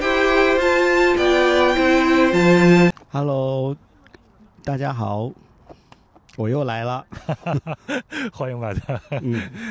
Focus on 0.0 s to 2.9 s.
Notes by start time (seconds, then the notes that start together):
0.00 E4 G4 C5 G5
0.56 F4 A5
1.16 B3 D5 G5
1.74 C4 E4 C5
2.31 F3 F4 A5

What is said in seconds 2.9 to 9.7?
Hello，大家好，我又来了。欢迎麦特。嗯，